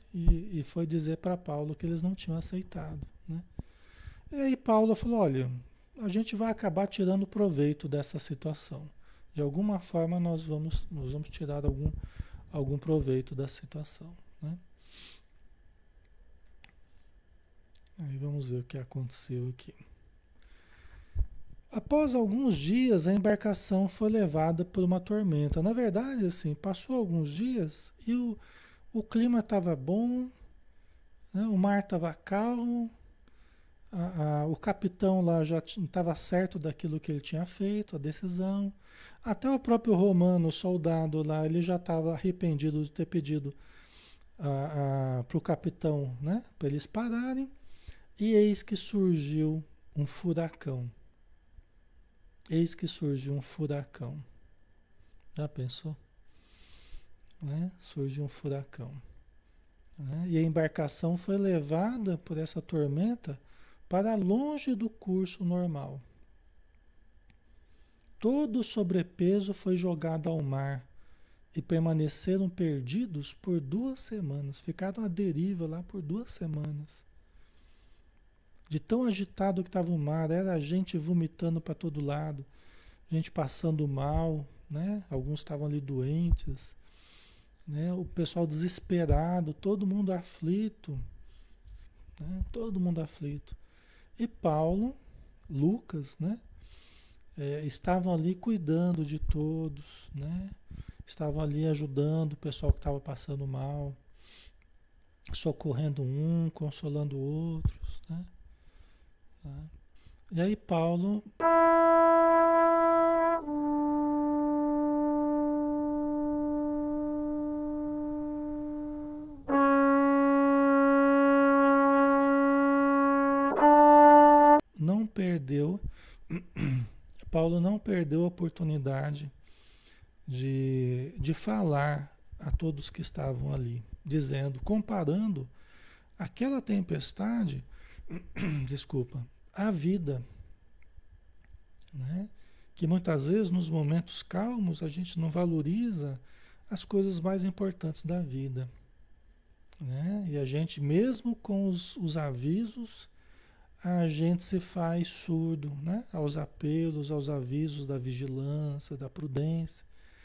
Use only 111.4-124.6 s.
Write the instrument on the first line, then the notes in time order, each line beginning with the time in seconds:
trombone
111.40 E4
113.40 D4
119.48 C#4
123.60 D4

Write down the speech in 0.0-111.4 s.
E, e foi dizer para Paulo que eles não tinham aceitado, né? E aí Paulo falou, olha, a gente vai acabar tirando proveito dessa situação. De alguma forma nós vamos, nós vamos tirar algum, algum proveito da situação. Né? Aí vamos ver o que aconteceu aqui. Após alguns dias, a embarcação foi levada por uma tormenta. Na verdade, assim, passou alguns dias e o, o clima estava bom, né? o mar estava calmo, a, a, o capitão lá já estava certo daquilo que ele tinha feito, a decisão. Até o próprio Romano, o soldado lá, ele já estava arrependido de ter pedido para o capitão, né, para eles pararem. E eis que surgiu um furacão. Eis que surgiu um furacão. Já pensou? Né? Surgiu um furacão. Né? E a embarcação foi levada por essa tormenta para longe do curso normal. Todo o sobrepeso foi jogado ao mar e permaneceram perdidos por duas semanas. Ficaram à deriva lá por duas semanas. De tão agitado que estava o mar, era gente vomitando para todo lado, gente passando mal, né? Alguns estavam ali doentes, né? O pessoal desesperado, todo mundo aflito, né? Todo mundo aflito. E Paulo, Lucas, né? É, estavam ali cuidando de todos, né? Estavam ali ajudando o pessoal que estava passando mal, socorrendo um, consolando outros, né? Tá? E aí Paulo